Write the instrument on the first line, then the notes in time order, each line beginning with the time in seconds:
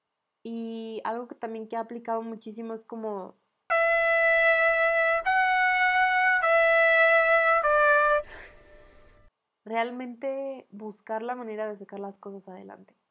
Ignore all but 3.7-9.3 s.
trumpet
3.70 E5
5.25 F#5
6.42 E5
7.62 D5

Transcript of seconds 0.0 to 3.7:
Y algo que también que ha aplicado muchísimo es como